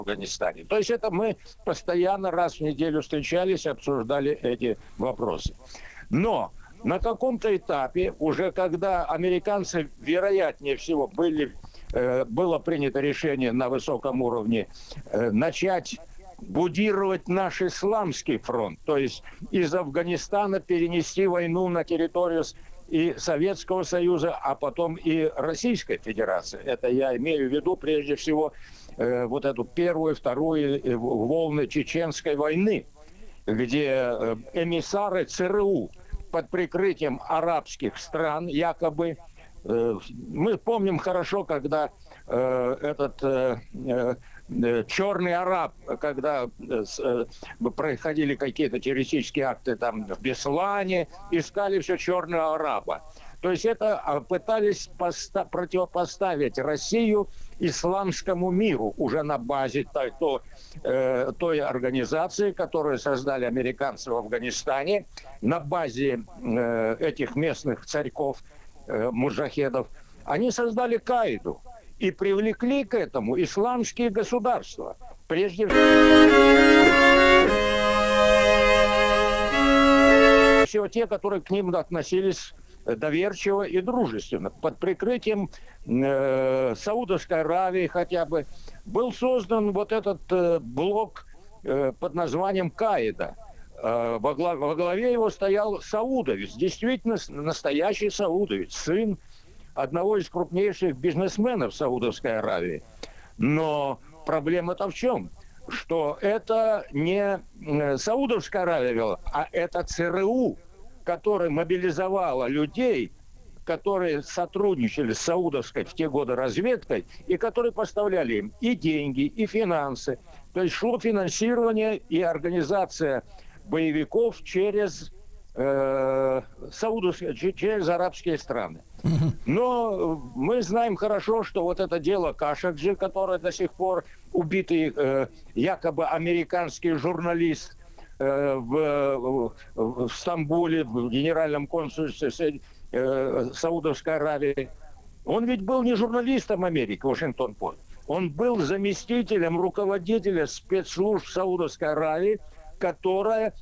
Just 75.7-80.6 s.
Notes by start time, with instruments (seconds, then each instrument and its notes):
75.70 bassoon C4, cello D#4, violin G#4 D#5
76.29 cello C#4, bassoon C#4, violin F5
76.56 cello D#4
76.87 bassoon C#3, cello F4, violin C#5
77.16 cello F#4
77.46 bassoon G#3, cello G#4, violin C5 D#5
79.51 bassoon C#4, violin C#5 E5
80.10 cello A4